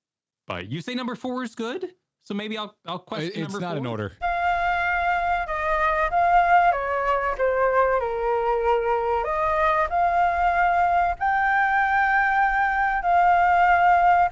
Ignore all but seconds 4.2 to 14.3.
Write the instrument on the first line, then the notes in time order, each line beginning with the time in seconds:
flute
4.21 F5
5.47 D#5
6.10 F5
6.71 C#5
7.38 C5
8.00 A#4
9.24 D#5
9.89 F5
11.19 G5
13.02 F5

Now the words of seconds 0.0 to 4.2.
But you say number four is good? So maybe I'll I'll uh, question It's not an order.